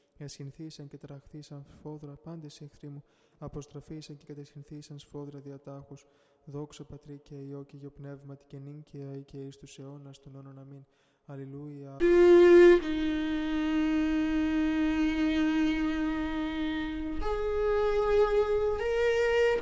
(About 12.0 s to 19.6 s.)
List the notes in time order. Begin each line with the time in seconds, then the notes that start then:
12.00 F4
12.80 D#4
17.21 G#4
18.79 A#4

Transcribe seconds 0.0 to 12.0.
Εσυνθήσαν και τραχθήσαν σφόδρα πάντες οι εχθροί μου, αποστραφήσαν και κατεσυνθήσαν σφόδρα διατάχους. Δόξα πατρί και ιό και γιο πνεύματι και νυν και αή και εις τους αιώνας των όνων αμήν. Αλληλούια,